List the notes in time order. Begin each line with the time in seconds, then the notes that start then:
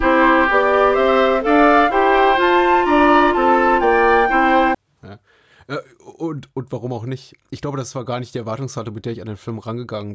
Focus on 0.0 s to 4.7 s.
0.00 C4 E4 G4 C5
0.49 B3 G4 D5
0.92 C4 C5 E5
1.40 D4 A4 D5 F5
1.89 E4 G4 C5 G5
2.35 F4 A5
2.85 D4 D5 A#5
3.33 C4 A4 A5
3.79 A#3 D5 G5
4.28 C4 E4 C5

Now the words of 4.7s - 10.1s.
Ja. Äh, Und, und warum auch nicht? Ich glaube, das war gar nicht die Erwartungshaltung, mit der ich an den Film rangegangen